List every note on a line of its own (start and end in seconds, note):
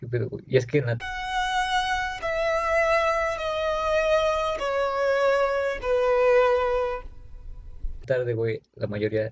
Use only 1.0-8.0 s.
1.00 2.20 F#5
2.22 3.37 E5
3.37 4.57 D#5
4.58 5.78 C#5
5.82 7.02 B4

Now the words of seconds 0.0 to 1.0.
qué pedo, güey. Y es que en la